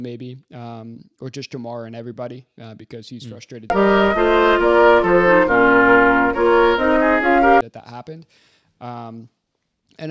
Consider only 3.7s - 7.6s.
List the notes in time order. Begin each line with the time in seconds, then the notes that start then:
3.70 G3 G4 A#4 D#5
4.14 A3 F4 C5
4.59 A#3 A#4 D5
5.02 F3 A4 C5
5.25 D#4
5.46 A#2 C#4 F4 A#4
6.33 A#3 F4 A#4 C#5
6.77 C4 D#4 D#5
7.00 G#4
7.20 C#4 F4 F5
7.41 G4 A#4